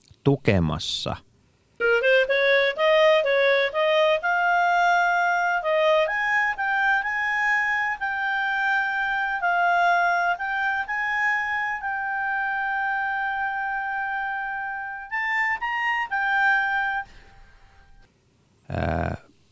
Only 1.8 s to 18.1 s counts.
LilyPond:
\new Staff \with { instrumentName = "clarinet" } { \time 4/4 \tempo 4 = 126 ais'8 c''8 cis''4 dis''4 cis''4 | dis''4 f''2. | dis''4 gis''4 g''4 gis''4~ | gis''4 g''2. |
f''2 g''4 gis''4~ | gis''4 g''2.~ | g''1 | a''4 ais''4 g''2 | }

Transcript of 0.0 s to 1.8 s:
tukemassa